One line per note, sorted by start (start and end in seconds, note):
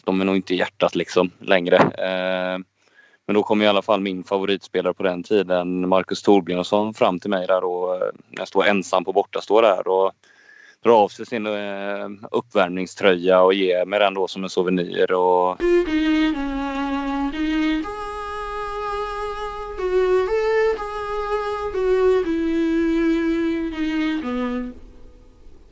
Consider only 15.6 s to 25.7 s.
15.60 15.85 F4
15.86 16.33 D#4
16.33 17.31 C#4
17.33 17.82 D#4
17.83 19.78 G#4
19.78 20.27 F#4
20.27 20.76 A4
20.76 21.73 G#4
21.73 22.23 F#4
22.25 23.71 E4
23.71 24.21 D#4
24.22 24.71 B3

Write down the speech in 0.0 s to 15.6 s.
De är nog inte i hjärtat liksom längre. Men då kom i alla fall min favoritspelare på den tiden, Marcus Torbjörnsson, fram till mig där och jag står ensam på bortastå där och drar av sig sin eh, uppvärmningströja och ger mig den då som en souvenir och